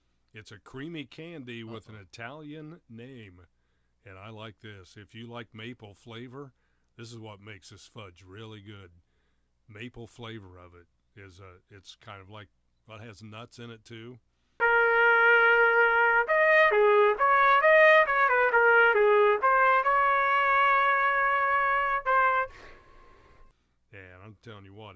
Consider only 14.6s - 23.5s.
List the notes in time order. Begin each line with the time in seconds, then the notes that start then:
14.60 A#4
16.27 D#5
16.71 G#4
17.18 C#5
17.61 D#5
18.06 C#5
18.28 B4
18.52 A#4
18.94 G#4
19.42 C5
19.83 C#5
22.05 C5